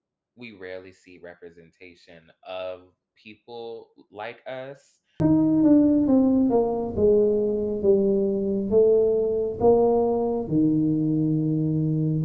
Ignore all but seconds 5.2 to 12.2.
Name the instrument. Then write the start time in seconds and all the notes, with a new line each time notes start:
tuba
5.20 D#4
5.63 D4
6.07 C4
6.50 A#3
6.96 G#3
7.82 G3
8.70 A3
9.60 A#3
10.47 D#3